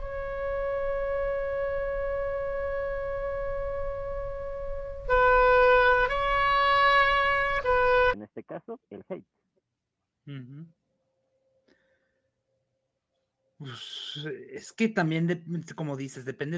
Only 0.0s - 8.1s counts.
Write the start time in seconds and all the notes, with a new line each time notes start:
0.00 C#5
5.08 B4
6.09 C#5
7.64 B4